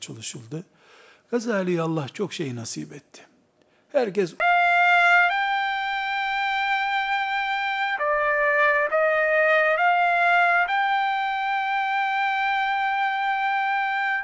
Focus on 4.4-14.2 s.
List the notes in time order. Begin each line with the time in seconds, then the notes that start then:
4.40 F5
5.29 G5
7.99 D5
8.91 D#5
9.77 F5
10.67 G5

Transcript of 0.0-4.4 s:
çalışıldı. Gazali'ye Allah çok şey nasip etti. Herkes